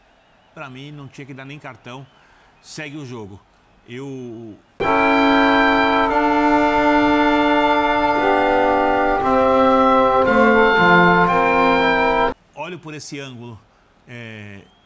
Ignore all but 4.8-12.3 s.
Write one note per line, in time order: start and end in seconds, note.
4.80 6.08 C#4
4.80 6.10 E4
4.80 8.19 A4
4.80 6.09 G5
6.08 8.15 D4
6.08 9.20 D4
6.08 9.19 F5
8.17 9.20 B3
8.17 10.25 G4
9.20 10.75 C4
9.20 10.25 C4
9.20 10.25 E5
10.25 10.78 A3
10.25 10.51 C5
10.25 11.27 F5
10.51 11.29 A4
10.75 11.28 F3
10.75 11.79 F4
11.27 12.31 C4
11.27 12.32 A#4
11.27 12.31 G5
11.79 12.31 E4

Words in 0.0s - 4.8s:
para mim não tinha que dar nem cartão, segue o jogo. Eu